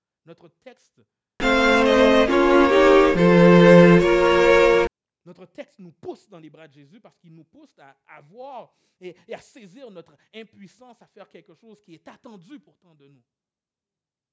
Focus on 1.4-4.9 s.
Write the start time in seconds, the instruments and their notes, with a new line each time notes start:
1.40 cello A3, viola C4, violin C5 F5
1.85 violin D#5
2.26 cello A#3, viola C#4, violin F4 C#5
2.69 viola D#4, violin G4
3.14 cello F3, viola F4, violin A4 C5
3.99 cello A#3, violin A#4 C#5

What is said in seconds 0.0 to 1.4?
Notre texte